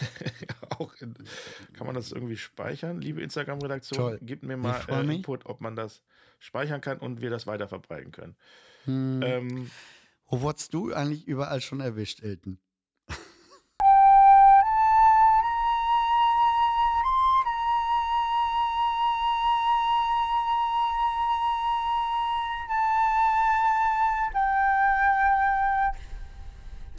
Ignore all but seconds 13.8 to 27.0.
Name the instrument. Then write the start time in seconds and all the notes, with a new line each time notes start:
flute
13.80 G5
14.61 A5
15.41 A#5
17.03 C6
17.44 A#5
22.68 A5
24.33 G5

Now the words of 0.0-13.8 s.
auch in, kann man das irgendwie speichern, liebe Instagram-Redaktion? Gebt mir mal äh. Input, ob man das speichern kann und wir das weiterverbreiten können. Hm. Ähm, Wo wurdest du eigentlich überall schon erwischt, Elton?